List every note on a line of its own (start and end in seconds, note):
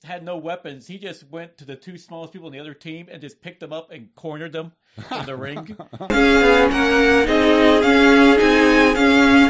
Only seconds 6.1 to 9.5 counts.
6.10 7.24 C#4
6.10 6.40 C#4
6.10 6.71 G#4
6.10 6.66 F5
6.40 6.69 B3
6.70 7.27 A#3
6.70 7.26 A#4
6.70 7.26 F#5
7.24 7.83 C4
7.24 7.80 D#4
7.24 9.49 G#4
7.24 7.81 D#5
7.81 8.39 C#4
7.81 8.36 C#4
7.81 8.37 F5
8.36 8.95 C4
8.36 8.92 D#4
8.36 8.95 G#5
8.95 9.49 C#4
8.95 9.49 F5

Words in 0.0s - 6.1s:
had no weapons. He just went to the two smallest people in the other team and just picked them up and cornered them in the ring.